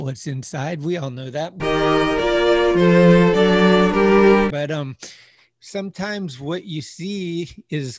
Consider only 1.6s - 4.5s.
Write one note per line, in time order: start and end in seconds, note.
1.60 2.18 D#3
1.60 2.19 G4
1.60 2.75 A#4
1.60 2.17 D#5
2.17 2.74 A#3
2.17 3.34 F4
2.17 2.75 D5
2.74 3.32 F3
2.74 3.93 A4
2.74 3.33 C5
3.33 3.91 F#3
3.33 4.50 D4
3.33 3.91 D5
3.91 4.50 G3
3.91 4.50 G4
3.91 4.49 A#4